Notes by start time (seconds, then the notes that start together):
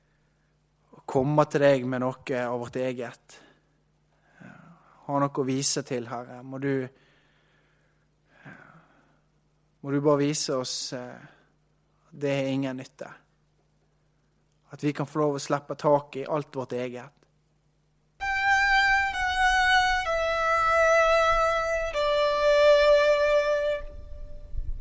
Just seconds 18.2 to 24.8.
18.20 G5
19.12 F#5
20.05 E5
21.93 D5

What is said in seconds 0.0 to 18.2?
komme til deg med noe av vårt eget. Ha noe å vise til, Herre. Må du, må du bare vise oss eh, at det er ingen nytte. At vi kan få lov å slippe tak i alt vårt eget.